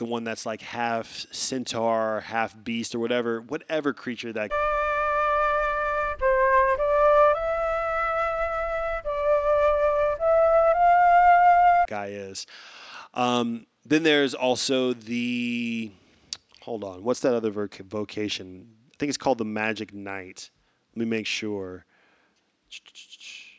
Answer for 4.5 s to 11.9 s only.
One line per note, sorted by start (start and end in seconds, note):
4.50 6.16 D5
6.20 6.77 C5
6.77 7.34 D5
7.34 9.03 E5
9.04 10.17 D5
10.18 10.73 E5
10.73 11.85 F5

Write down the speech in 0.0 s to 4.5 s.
one that's like half centaur, half beast, or whatever, whatever creature that